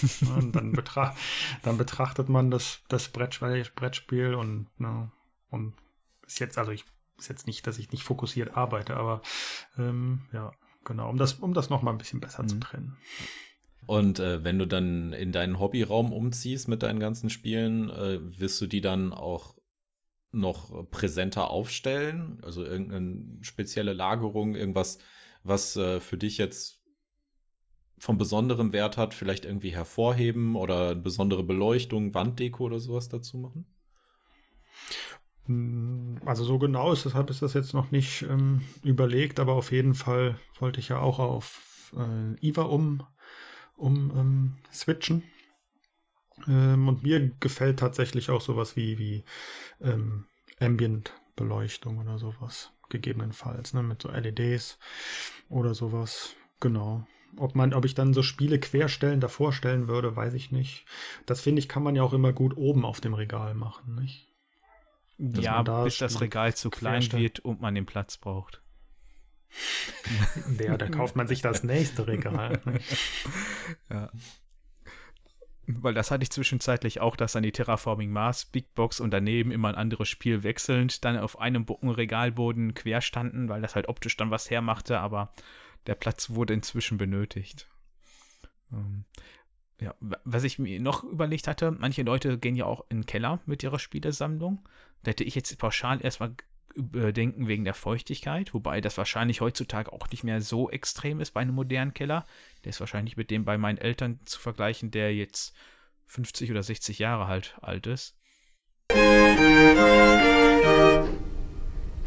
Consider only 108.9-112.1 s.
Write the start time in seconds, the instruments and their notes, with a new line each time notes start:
108.90 cello G#3, viola D#4, violin C5 G#5
109.36 cello D#3, violin A#4 G5
109.74 cello G#3, violin C5 F5
110.19 cello A#3, viola D4, violin A#4
110.62 cello D#3, viola G4, violin D#5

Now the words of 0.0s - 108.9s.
und dann, betracht, dann betrachtet man das, das Brettspiel, Brettspiel und, ne, und ist jetzt, also ich ist jetzt nicht, dass ich nicht fokussiert arbeite, aber ähm, ja, genau, um das, um das noch mal ein bisschen besser mhm. zu trennen. Und äh, wenn du dann in deinen Hobbyraum umziehst mit deinen ganzen Spielen, äh, wirst du die dann auch noch präsenter aufstellen? Also irgendeine spezielle Lagerung, irgendwas, was äh, für dich jetzt von besonderem Wert hat, vielleicht irgendwie hervorheben oder besondere Beleuchtung, Wanddeko oder sowas dazu machen? Hm, also so genau ist, deshalb ist das jetzt noch nicht ähm, überlegt, aber auf jeden Fall wollte ich ja auch auf äh, IVA um, um ähm, switchen. Ähm, und mir gefällt tatsächlich auch sowas wie, wie ähm, Ambient-Beleuchtung oder sowas, gegebenenfalls, ne, mit so LEDs oder sowas. Genau. Ob man, ob ich dann so Spiele querstellen davor stellen würde, weiß ich nicht. Das finde ich, kann man ja auch immer gut oben auf dem Regal machen, nicht? Ja, da bis das Regal zu klein wird und man den Platz braucht. Der, da kauft man sich das nächste Regal. ja. Weil das hatte ich zwischenzeitlich auch, dass dann die Terraforming Mars Big Box und daneben immer ein anderes Spiel wechselnd dann auf einem Regalboden quer standen, weil das halt optisch dann was hermachte, aber der Platz wurde inzwischen benötigt. Ja, was ich mir noch überlegt hatte, manche Leute gehen ja auch in den Keller mit ihrer Spielesammlung. Da hätte ich jetzt pauschal erstmal überdenken wegen der Feuchtigkeit, wobei das wahrscheinlich heutzutage auch nicht mehr so extrem ist bei einem modernen Keller. Der ist wahrscheinlich mit dem bei meinen Eltern zu vergleichen, der jetzt 50 oder 60 Jahre halt alt ist.